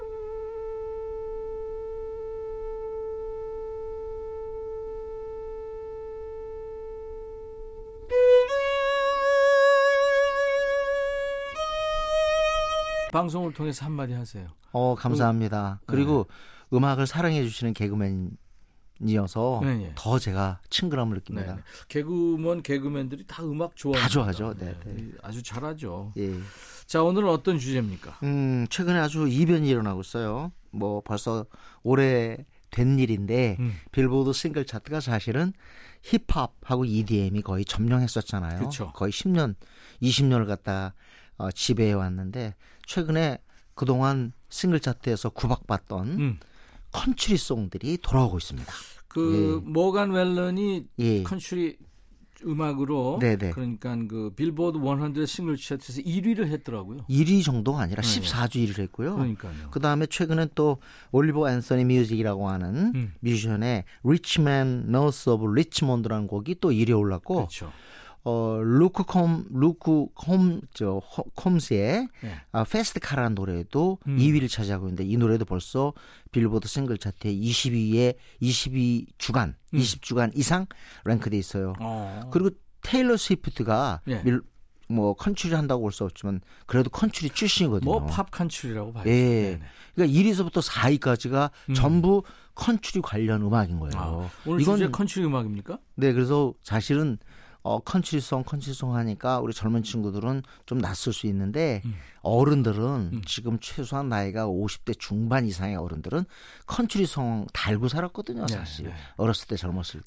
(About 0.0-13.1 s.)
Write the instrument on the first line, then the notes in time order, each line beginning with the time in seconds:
violin
0.00 A4
8.10 B4
8.48 C#5
11.55 D#5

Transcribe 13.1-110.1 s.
방송을 통해서 한마디 하세요. 어 감사합니다. 그리고 음악을 사랑해 주시는 개그맨 이어서 네, 네. 더 제가 친근함을 네. 느낍니다. 네. 개그우먼 개그맨들이 다 음악 좋아합니다. 다 좋아하죠. 네, 네. 아주 잘하죠. 예. 자, 오늘은 어떤 주제입니까? 음 최근에 아주 이변이 일어나고 있어요. 뭐 벌써 올해 된 일인데 음. 빌보드 싱글 차트가 사실은 힙합하고 EDM이 거의 점령했었잖아요. 그쵸. 거의 10년, 20년을 갖다 어, 지배해 왔는데 최근에 그동안 싱글 차트에서 구박받던 음. 컨트리 송들이 돌아오고 있습니다. 그 모건 월렌이 예. 컨츄리 음악으로 네네. 그러니까 그 빌보드 100 싱글 차트에서 1위를 했더라고요. 1위 정도가 아니라 네. 14주 1위를 했고요. 그러니까요. 그 다음에 최근엔 또 올리버 앤서니 뮤직이라고 하는 음. 뮤지션의 Rich Men North of Richmond라는 곡이 또 1위에 올랐고 그렇죠. 어 루크 콤 루크 콤 저 콤스의 네. 아, Fast Car라는 노래도 음. 2위를 차지하고 있는데 이 노래도 벌써 빌보드 싱글 차트에 22에 22주간, 음. 20주간 이상 랭크돼 있어요. 어. 그리고 테일러 스위프트가 예. 밀, 뭐 컨츄리 한다고 볼 수 없지만 그래도 컨츄리 출신이거든요. 뭐 팝 컨츄리라고 봐야죠. 예. 네네. 그러니까 1위서부터 4위까지가 음. 전부 컨츄리 관련 음악인 거예요. 아, 오늘 이건 주제 컨츄리 음악입니까? 네, 그래서 사실은 어, 컨츄리송, 컨츄리송 하니까 우리 젊은 친구들은 좀 낯설 수 있는데 음. 어른들은 지금 최소한 나이가 50대 중반 이상의 어른들은 컨츄리송 달고 살았거든요, 사실. 네. 어렸을 때 젊었을 때.